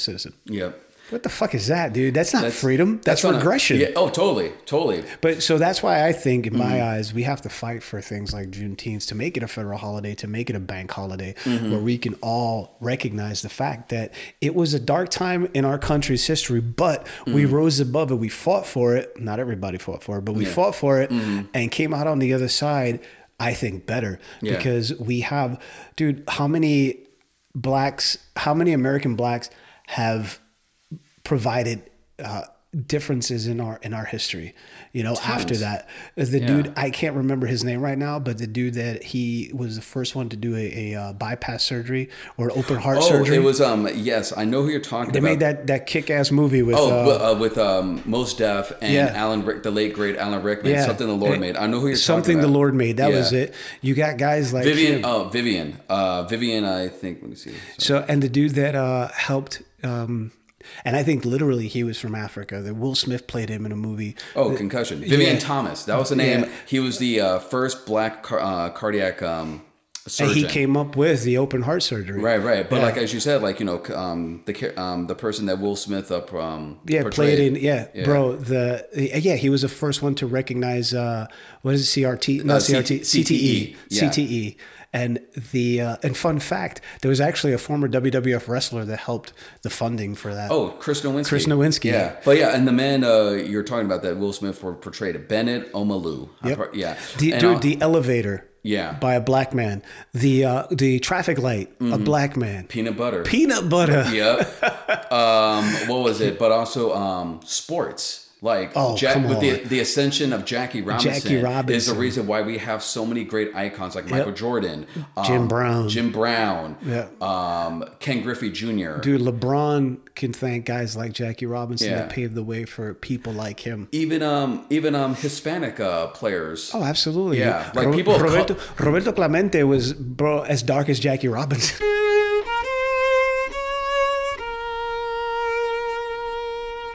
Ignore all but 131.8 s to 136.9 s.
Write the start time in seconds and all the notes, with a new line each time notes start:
131.80 G#4
132.45 A#4
132.64 C5
133.51 C#5
134.38 A#4